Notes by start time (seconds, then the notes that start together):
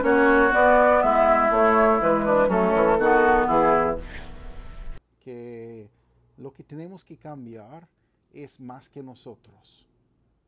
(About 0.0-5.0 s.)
0.00 A#3 C#4 F#4 C#5
0.51 B3 D5
1.02 G#3 E4 E5
1.50 A3 C#5
1.99 E3 G#3 B4
2.24 D4
2.47 F#3 A3 C#4 A4
2.74 E3
2.98 D#3 B3 F#4
3.47 E3 E4 G#4